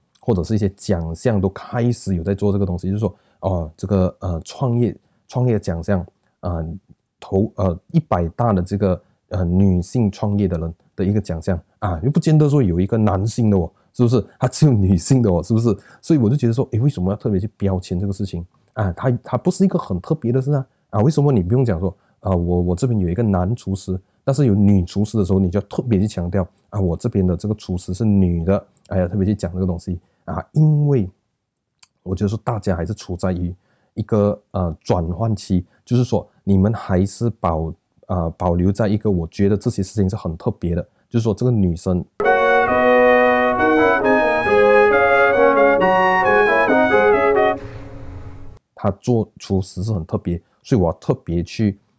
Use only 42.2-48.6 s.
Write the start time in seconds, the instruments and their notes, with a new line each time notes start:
42.20 tuba A#3, trombone F#4, horn C#5, trumpet F#5
42.67 tuba B3, horn B4, trumpet D#5
43.58 tuba D#4, horn A#4, trumpet F#5
43.77 tuba C#4, trombone E4
43.97 tuba C4, trombone D#4, horn G#4
44.03 trumpet G#5
44.21 tuba A#3, horn A#4
44.45 tuba G#3, trombone G#4, horn C5
44.87 tuba C#4, horn C#5, trumpet F5
45.32 tuba A#3, trombone C#4, trumpet F#5
45.54 tuba G#3, trumpet F5
45.79 tuba F#3, trombone F#4, trumpet A#5
46.20 tuba G#3, horn C5, trumpet G#5
46.46 tuba A#3, trombone E4, horn C#5
46.66 tuba C4, trombone D#4, horn D#5, trumpet F#5
46.90 tuba G#3, trombone G#4, horn C5
47.12 tuba C#4, horn G#4, trumpet E5
47.34 trombone F#4, trumpet D#5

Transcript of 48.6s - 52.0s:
她做厨师是很特别，所以我特别去